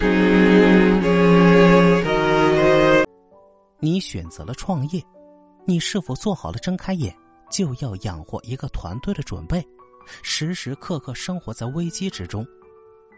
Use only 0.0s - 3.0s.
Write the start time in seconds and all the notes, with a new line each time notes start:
0.00 F#3 C4 D#4 G#4
0.99 F3 C#4 G#4 C#5
2.02 D#3 F#4 A#4 D#5
2.56 C5